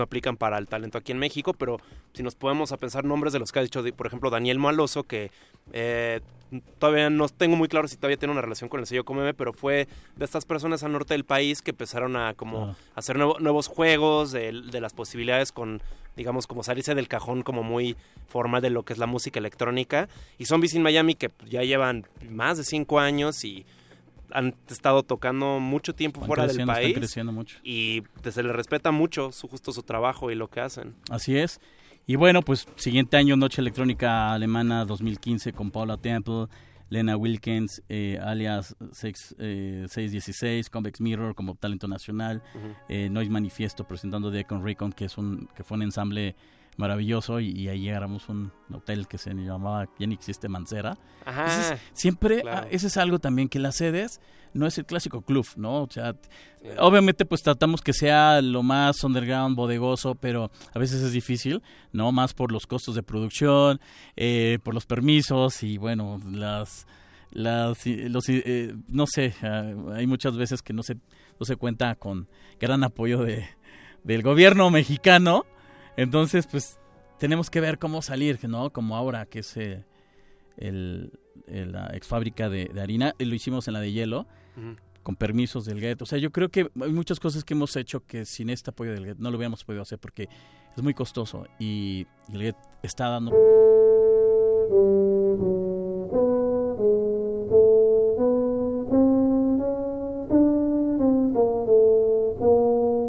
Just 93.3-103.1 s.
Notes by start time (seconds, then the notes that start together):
93.30 A3
94.69 G3
95.39 F#3
96.12 B3
96.77 G#3
97.50 A3
98.17 B3
98.89 C4
99.58 C#4
100.30 D4
100.98 C4
101.34 A#3
101.66 A3
102.40 A#3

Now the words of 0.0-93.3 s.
no aplican para el talento aquí en México, pero si nos podemos a pensar nombres de los que ha dicho, por ejemplo, Daniel Maloso, que eh, todavía no tengo muy claro si todavía tiene una relación con el sello Comeme, pero fue de estas personas al norte del país que empezaron a como ah. hacer nuevos juegos de, de, las posibilidades con digamos, como salirse del cajón como muy formal de lo que es la música electrónica. Y Zombies in Miami, que ya llevan más de cinco años y han estado tocando mucho tiempo fuera del país. creciendo mucho. Y se les respeta mucho su, justo su trabajo y lo que hacen. Así es. Y bueno, pues siguiente año, Noche Electrónica Alemana 2015 con Paula Temple. Lena Wilkins, eh, alias 616, eh, Convex Mirror como talento nacional, eh, Noise Manifiesto presentando Deacon Recon, que, es un, que fue un ensamble maravilloso y, ahí llegáramos un hotel que se llamaba, ya ni existe, Mancera. siempre, ah, ese es algo también, que las sedes no es el clásico club, ¿no? O sea, obviamente pues tratamos que sea lo más underground, bodegoso, pero a veces es difícil, ¿no? Más por los costos de producción, eh, por los permisos y bueno, las... Las, los, eh, no sé, ah, hay muchas veces que no se, no se cuenta con gran apoyo de, del gobierno mexicano, entonces, pues tenemos que ver cómo salir, ¿no? Como ahora, que es eh, el, la ex fábrica de, harina, y lo hicimos en la de hielo, con permisos del GET. O sea, yo creo que hay muchas cosas que hemos hecho que sin este apoyo del GET no lo hubiéramos podido hacer porque es muy costoso y el GET está dando